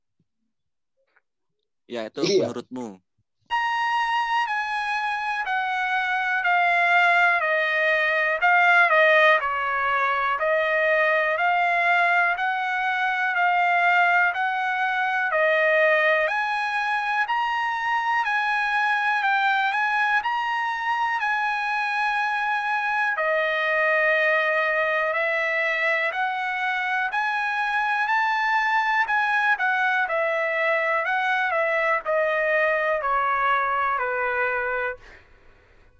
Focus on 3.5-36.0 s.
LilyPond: \new Staff \with { instrumentName = "trumpet" } { \time 4/4 \tempo 4 = 61 ais''4 gis''4 fis''4 f''4 | dis''4 f''8 dis''8 cis''4 dis''4 | f''4 fis''4 f''4 fis''4 | dis''4 gis''4 ais''4 gis''4 |
g''8 gis''8 ais''4 gis''2 | dis''2 e''4 fis''4 | gis''4 a''4 gis''8 fis''8 e''4 | fis''8 e''8 dis''4 cis''4 b'4 | }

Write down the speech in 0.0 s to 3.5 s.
Ya itu Iya. menurutmu.